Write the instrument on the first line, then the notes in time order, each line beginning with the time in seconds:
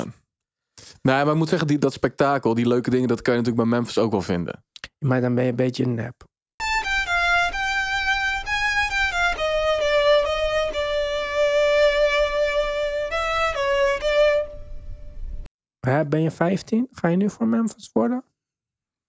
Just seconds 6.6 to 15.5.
violin
6.60 A5
6.84 G5
7.06 F5
7.52 G5
8.46 G#5
8.90 G5
9.11 F5
9.37 D#5
9.80 D5
10.25 D#5
10.73 D5
13.10 E5
13.54 C#5
14.01 D5